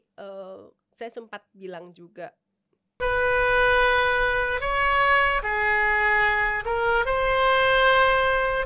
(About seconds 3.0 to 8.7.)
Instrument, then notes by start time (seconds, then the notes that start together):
oboe
3.00 B4
4.60 C#5
5.43 G#4
6.64 A#4
7.05 C5